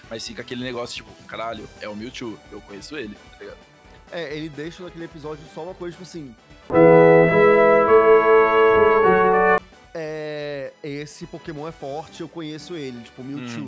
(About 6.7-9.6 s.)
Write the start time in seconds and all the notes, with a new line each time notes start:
6.70 E3 B3 G#4 E5
7.28 G#3 E4 B4
7.87 A3 A4 C#5
8.75 G#3
9.03 F#3 F#4
9.32 D5